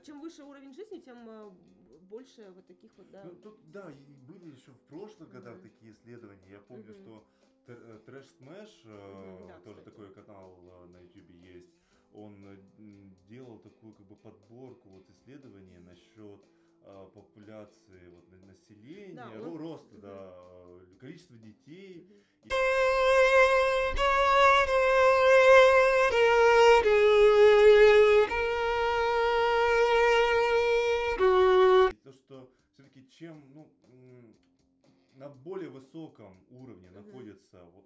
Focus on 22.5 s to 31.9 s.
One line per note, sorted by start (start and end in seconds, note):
22.50 23.94 C5
23.97 24.67 C#5
24.67 26.10 C5
26.10 26.82 A#4
26.83 28.27 G#4
28.29 31.18 A#4
31.18 31.90 F#4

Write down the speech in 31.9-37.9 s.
и то, что все-таки чем, ну, на более высоком уровне Мгм. находится вот,